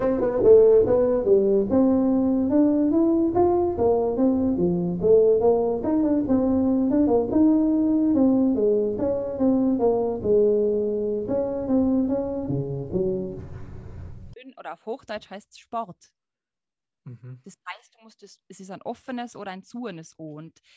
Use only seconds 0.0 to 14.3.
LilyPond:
\new Staff \with { instrumentName = "tuba" } { \time 4/4 \tempo 4 = 144 c'8 b8 a4 b4 g4 | c'2 d'4 e'4 | f'4 ais4 c'4 f4 | a4 ais4 dis'8 d'8 c'4~ |
c'8 d'8 ais8 dis'2 c'8~ | c'8 gis4 cis'4 c'4 ais8~ | ais8 gis2~ gis8 cis'4 | c'4 cis'4 cis4 fis4 | }